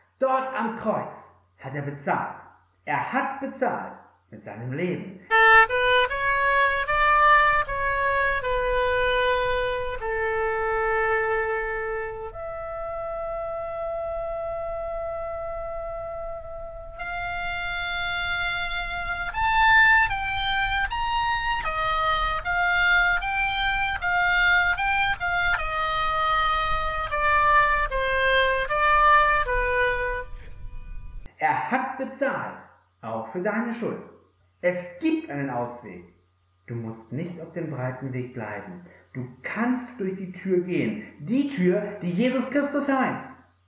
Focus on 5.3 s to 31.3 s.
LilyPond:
\new Staff \with { instrumentName = "oboe" } { \time 4/4 \tempo 4 = 77 a'8 b'8 cis''4 d''4 cis''4 | b'2 a'2~ | a'4 e''2.~ | e''2. f''4~ |
f''2 a''4 g''4 | ais''4 dis''4 f''4 g''4 | f''4 g''8 f''8 dis''2 | d''4 c''4 d''4 b'4 | }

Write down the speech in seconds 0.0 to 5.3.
Dort am Kreuz hat er bezahlt. Er hat bezahlt mit seinem Leben.